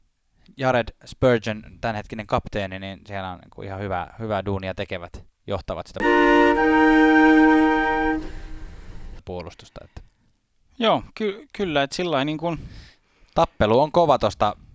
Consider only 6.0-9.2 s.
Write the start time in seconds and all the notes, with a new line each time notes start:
6.00 D4 F4 A#4 A#5
6.55 D#4 G5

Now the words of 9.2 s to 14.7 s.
puolustusta. Että. joo, ky- kyllä, että sillä niin kuin, Tappelu on kova tuosta